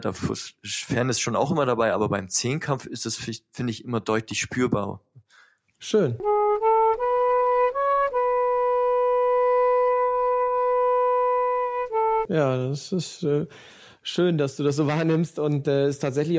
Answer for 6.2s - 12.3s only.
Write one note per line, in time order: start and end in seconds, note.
6.20 6.58 G#4
6.58 6.96 A4
6.97 7.72 B4
7.72 8.10 C#5
8.11 11.89 B4
11.89 12.25 A4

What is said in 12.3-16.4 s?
ja, das ist äh, schön, dass du das so wahrnimmst und äh, ist tatsächlich